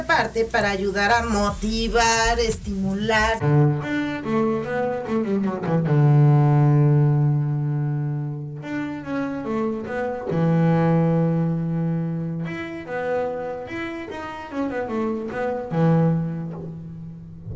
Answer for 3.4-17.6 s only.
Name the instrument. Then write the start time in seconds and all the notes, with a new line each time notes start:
double bass
3.40 D3
3.82 D4
4.24 A3
4.64 B3
5.07 A3
5.24 G3
5.44 F#3
5.66 E3
5.86 D3
8.62 D4
9.04 C#4
9.44 A3
9.86 B3
10.30 E3
12.45 E4
12.86 B3
13.67 E4
14.10 D#4
14.51 C#4
14.70 B3
14.88 A3
15.31 B3
15.71 E3